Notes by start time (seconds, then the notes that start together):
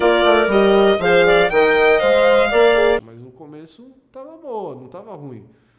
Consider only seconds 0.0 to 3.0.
0.00 A#3 F4 A#4 D5
0.24 A3
0.47 G3 G4 D#5
0.99 F3 G#4 C5 F5
1.26 D5
1.49 D#3 A#4 D#5 G5
1.99 G#3 C5 F5
2.50 A#3 A#4 D5
2.74 G#4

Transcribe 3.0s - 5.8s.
mas no começo tava boa, não tava ruim.